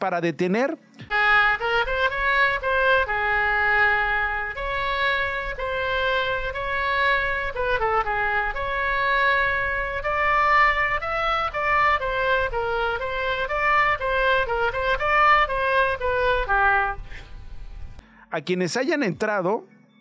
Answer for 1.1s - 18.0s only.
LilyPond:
\new Staff \with { instrumentName = "oboe" } { \time 4/4 \tempo 4 = 121 gis'4 ais'8 c''8 cis''4 c''4 | gis'2. cis''4~ | cis''4 c''2 cis''4~ | cis''4 b'8 a'8 gis'4 cis''4~ |
cis''2 d''2 | e''4 d''4 c''4 ais'4 | c''4 d''4 c''4 ais'8 c''8 | d''4 c''4 b'4 g'4 | }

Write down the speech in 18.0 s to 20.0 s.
a quienes hayan entrado,